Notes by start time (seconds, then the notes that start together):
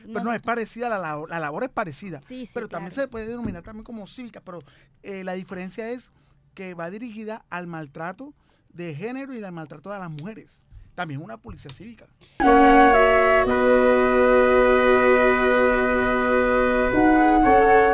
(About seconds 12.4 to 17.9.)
12.40 A#3 C#4 C#5 F#5
12.93 F#4 E5
13.45 B3 B4 D#5
16.93 D#4 F#5
17.16 G#4
17.43 C#4 A4 C#5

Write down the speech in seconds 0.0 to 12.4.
Pero no, es parecida, la labor, la labor es parecida. Sí, sí, pero también se puede denominar también como cívica, pero eh, la diferencia es que va dirigida al maltrato de género y al maltrato de las mujeres. También una policía cívica.